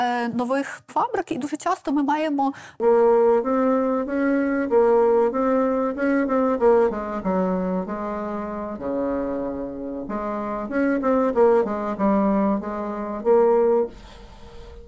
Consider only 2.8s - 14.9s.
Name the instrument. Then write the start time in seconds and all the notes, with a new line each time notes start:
bassoon
2.80 A#3
3.42 C4
4.05 C#4
4.69 A#3
5.31 C4
5.95 C#4
6.27 C4
6.59 A#3
6.89 G#3
7.23 F#3
7.86 G#3
8.78 C#3
10.08 G#3
10.68 C#4
11.01 C4
11.34 A#3
11.64 G#3
11.97 G3
12.60 G#3
13.23 A#3